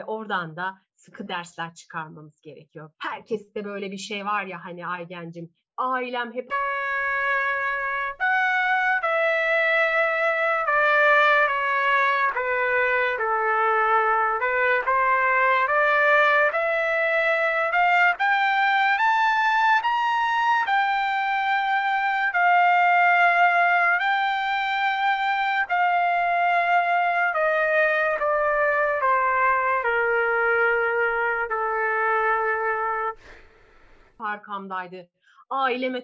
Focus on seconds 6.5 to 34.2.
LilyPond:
\new Staff \with { instrumentName = "trumpet" } { \time 4/4 \tempo 4 = 72 cis''2 fis''4 e''4~ | e''4 d''4 cis''4 b'4 | a'4. b'8 c''4 d''4 | e''4. f''8 g''4 a''4 |
ais''4 g''2 f''4~ | f''4 g''2 f''4~ | f''4 dis''4 d''4 c''4 | ais'2 a'2 | }